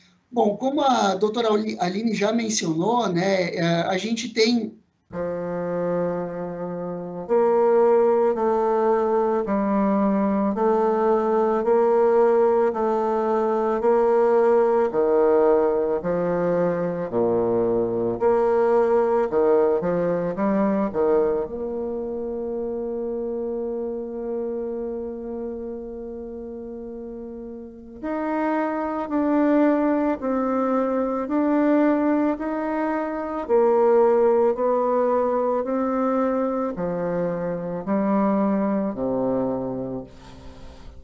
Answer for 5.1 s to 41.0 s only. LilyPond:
\new Staff \with { instrumentName = "bassoon" } { \time 4/4 \tempo 4 = 55 f2 ais4 a4 | g4 a4 ais4 a4 | ais4 dis4 f4 ais,4 | ais4 dis8 f8 g8 dis8 ais4~ |
ais1~ | ais4 dis'4 d'4 c'4 | d'4 dis'4 ais4 b4 | c'4 f4 g4 c4 | }